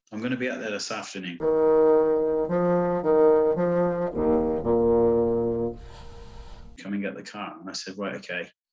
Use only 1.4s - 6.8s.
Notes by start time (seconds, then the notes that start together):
1.40 D#3
2.48 F3
3.02 D#3
3.55 F3
4.13 D#2
4.62 A#2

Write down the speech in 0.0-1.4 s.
I'm going to be out there this afternoon.